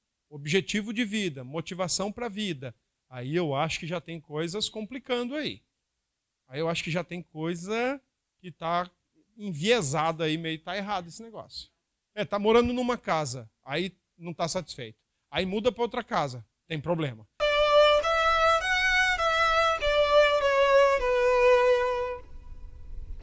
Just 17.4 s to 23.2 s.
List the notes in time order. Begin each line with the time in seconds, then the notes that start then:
17.40 D5
18.03 E5
18.60 F#5
19.18 E5
19.81 D5
20.41 C#5
20.99 B4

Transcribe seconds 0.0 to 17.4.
objetivo de vida, motivação para a vida, aí eu acho que já tem coisas complicando aí. Aí eu acho que já tem coisa que está enviesada aí, meio está errado esse negócio. É, tá morando numa casa, aí não está satisfeito. Aí muda para outra casa, tem problema.